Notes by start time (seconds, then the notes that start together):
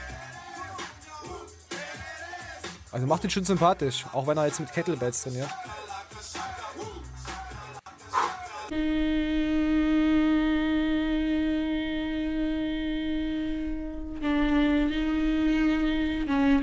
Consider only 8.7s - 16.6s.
8.71 D#4
14.21 D4
14.90 D#4
16.27 C#4